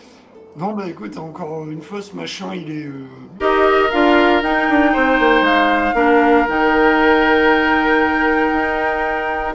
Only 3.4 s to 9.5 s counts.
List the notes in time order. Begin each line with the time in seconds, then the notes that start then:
3.40 D#4 G4 A#4 D#5
3.90 D4 F4 F5
4.42 D#4 G5
4.69 D4
4.93 C4 C5
5.19 A#3
5.41 G#3 F5
5.94 A#3 D4 A#4
6.48 D#3 D#4 G5
8.52 D#4